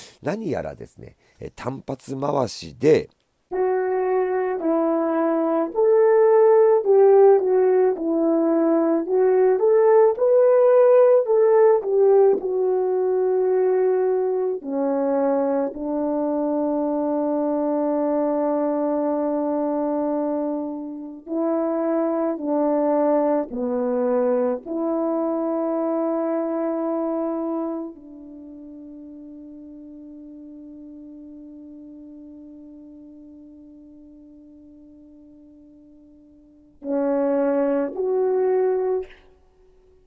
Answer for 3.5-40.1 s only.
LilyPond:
\new Staff \with { instrumentName = "horn" } { \time 4/4 \tempo 4 = 54 fis'4 e'4 a'4 g'8 fis'8 | e'4 fis'8 a'8 b'4 a'8 g'8 | fis'2 cis'4 d'4~ | d'1 |
e'4 d'4 b4 e'4~ | e'2 d'2~ | d'1~ | d'2 cis'4 fis'4 | }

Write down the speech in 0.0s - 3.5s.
何やらですね、え単発回しで、